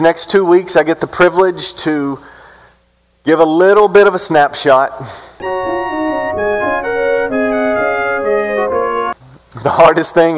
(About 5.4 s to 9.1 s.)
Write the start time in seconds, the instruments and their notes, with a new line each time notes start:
5.40 tuba F#4, trombone F#4, horn C#5, trumpet A#5
5.66 tuba F4
5.89 tuba D#4, horn D#5
6.08 tuba C#4
6.34 tuba G#3, trumpet G#5
6.59 tuba C#4, trombone F4
6.83 trombone A#4, horn C#5, trumpet F#5
7.28 tuba C4, trombone G#4, horn D#5, trumpet G#5
7.52 trumpet F#5
7.75 tuba C#4, trumpet F5
8.01 horn C#5
8.22 tuba G#3, trumpet D#5
8.45 horn C5
8.56 trombone F#4
8.69 tuba A#3, trombone F4, trumpet C#5
8.92 horn A#4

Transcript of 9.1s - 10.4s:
The hardest thing